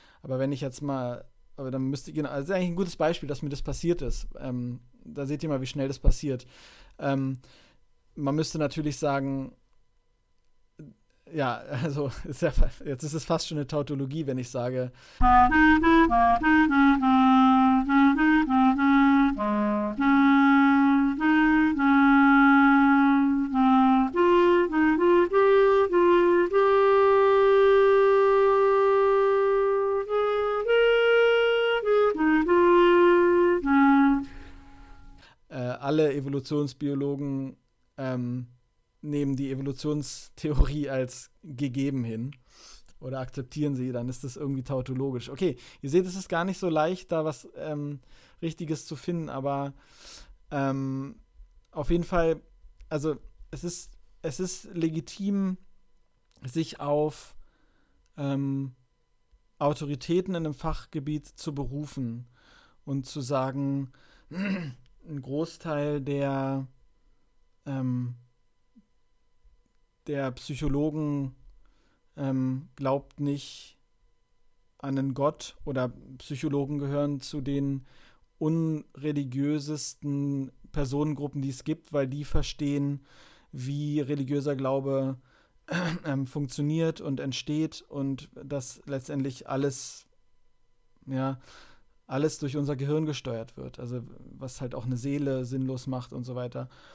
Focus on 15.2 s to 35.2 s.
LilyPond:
\new Staff \with { instrumentName = "clarinet" } { \time 4/4 \tempo 4 = 101 b8 dis'8 e'8 ais8 dis'8 cis'8 c'4~ | c'8 cis'8 dis'8 c'8 cis'4 gis4 | cis'2 dis'4 cis'4~ | cis'2 c'4 f'4 |
dis'8 f'8 g'4 f'4 g'4~ | g'1~ | g'4 gis'4 ais'2 | gis'8 dis'8 f'2 cis'4 | }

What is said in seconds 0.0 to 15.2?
Aber wenn ich jetzt mal, aber dann müsste, genau, das ist eigentlich ein gutes Beispiel, dass mir das passiert ist. Ähm, da seht ihr mal, wie schnell das passiert. Ähm, man müsste natürlich sagen, ja, also ist ja, jetzt ist es fast schon eine Tautologie, wenn ich sage,